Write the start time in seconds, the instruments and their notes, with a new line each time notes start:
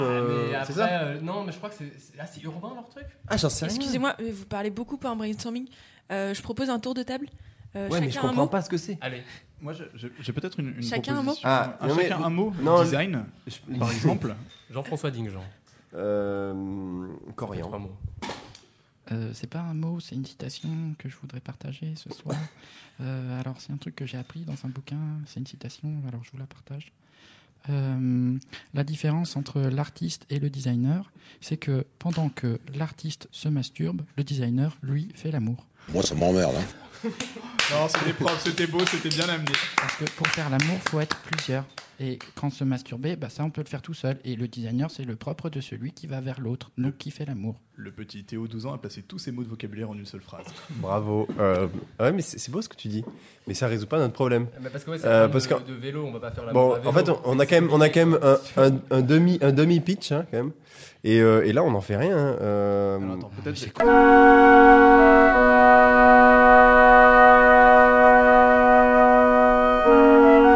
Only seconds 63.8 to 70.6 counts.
63.80 bassoon A#3, clarinet C#4, oboe F#4, flute F#5
64.97 flute E5
65.31 bassoon B3, clarinet B3, flute D#5
69.83 bassoon A#3, clarinet C#4
70.22 flute E5
70.42 flute F#5